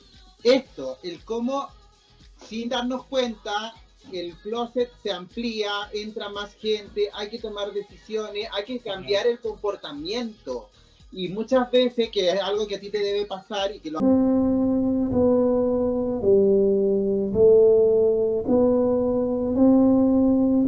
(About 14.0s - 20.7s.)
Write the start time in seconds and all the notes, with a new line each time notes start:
14.00 C4
15.12 B3
16.22 G3
17.33 A3
18.47 B3
19.55 C4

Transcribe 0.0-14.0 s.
esto, el cómo, sin darnos cuenta, el closet se amplía, entra más gente, hay que tomar decisiones, hay que cambiar el comportamiento. Y muchas veces, que es algo que a ti te debe pasar y que lo